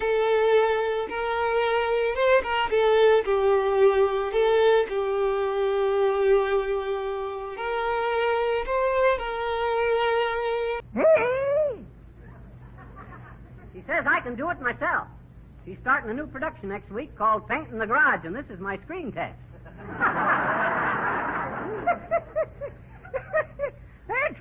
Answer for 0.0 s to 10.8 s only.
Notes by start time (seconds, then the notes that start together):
0.00 A4
1.09 A#4
2.15 C5
2.42 A#4
2.70 A4
3.25 G4
4.32 A4
4.89 G4
7.57 A#4
8.66 C5
9.18 A#4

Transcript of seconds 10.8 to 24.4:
Hey! She says I can do it myself. She's starting a new production next week called Paint in the Garage, and this is my screen test. That's